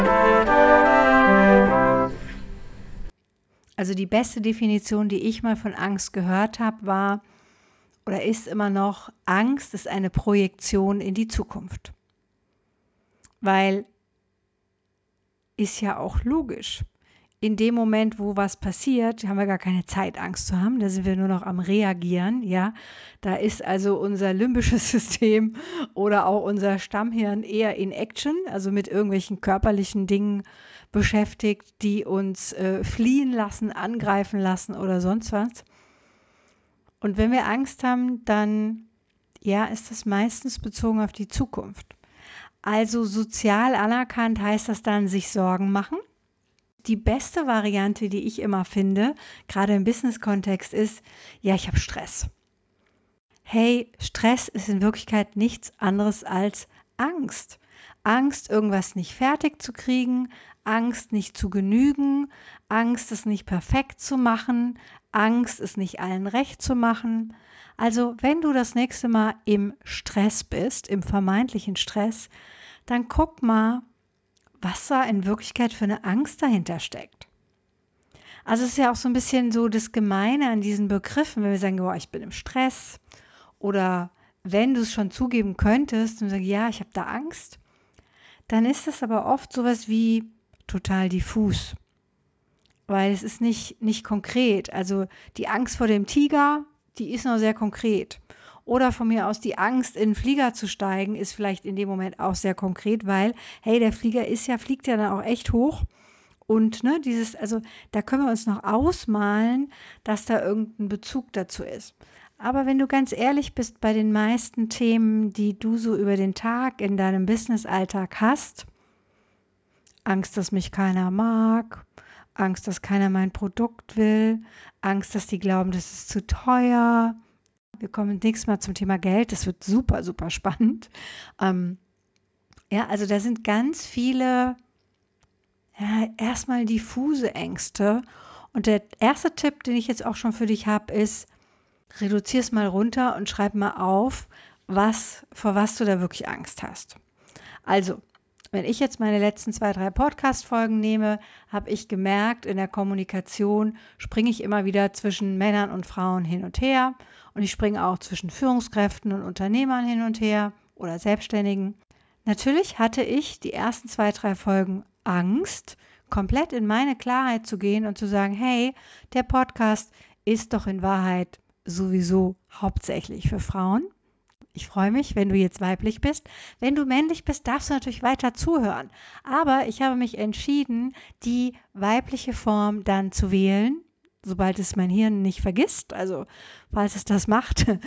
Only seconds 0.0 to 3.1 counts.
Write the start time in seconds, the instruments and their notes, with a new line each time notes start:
0.00 trombone E4, oboe A4, flute C5
0.07 cello A3
0.45 cello B3, trombone D4, oboe G4, flute D5
0.84 cello C4, flute E5
1.08 trombone C4
1.25 cello G3, flute D5
1.47 trombone B3
1.67 cello C3, trombone E4, flute C5